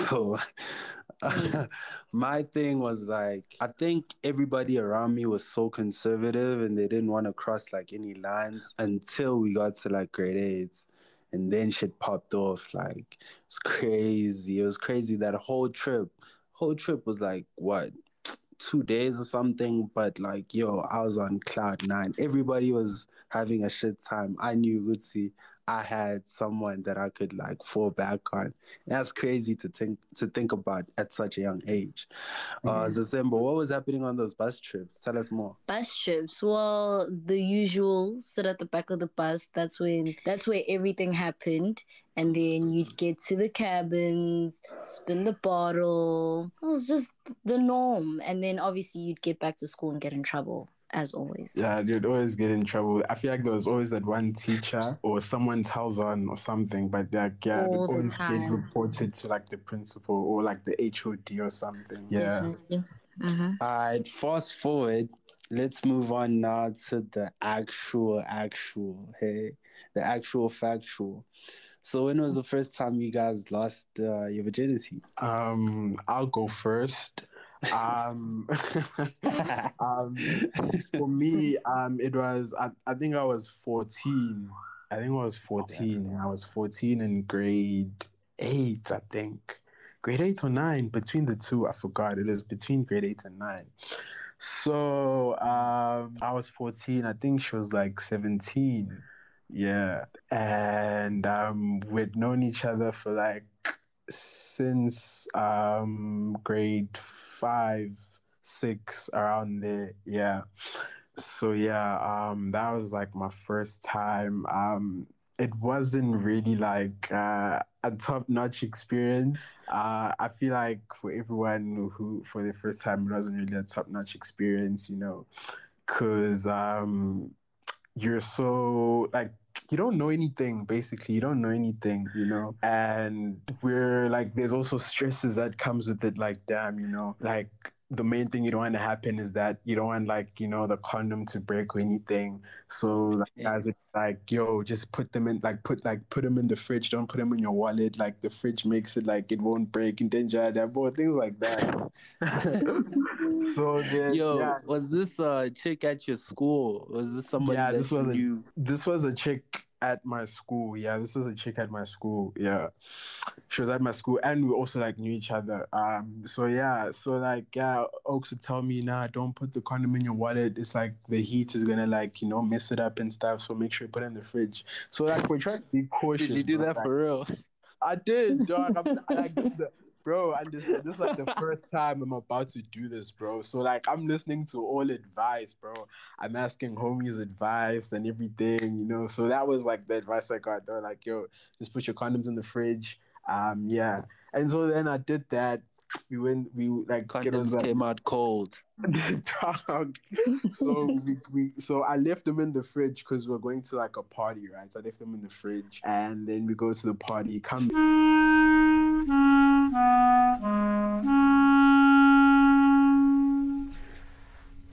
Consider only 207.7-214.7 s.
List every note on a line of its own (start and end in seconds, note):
207.70 209.03 D#4
209.05 209.70 C#4
209.70 210.37 B3
210.38 211.02 G#3
211.02 213.69 C#4